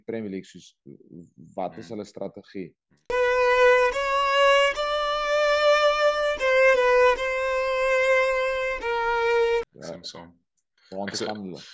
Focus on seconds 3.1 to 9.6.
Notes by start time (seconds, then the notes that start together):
3.10 B4
3.92 C#5
4.75 D5
6.39 C5
6.75 B4
7.17 C5
8.81 A#4